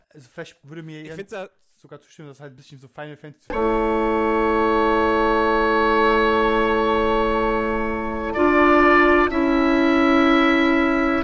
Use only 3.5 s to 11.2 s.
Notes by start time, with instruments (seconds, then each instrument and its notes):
3.50 bassoon A3, clarinet E4, oboe C#5, flute A5
8.33 bassoon D4, clarinet F4, oboe D5
9.30 bassoon C#4, clarinet E4, oboe E5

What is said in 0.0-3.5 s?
Also vielleicht würde mir ich ja sogar zustimmen, dass halt ein bisschen so Final Fantasy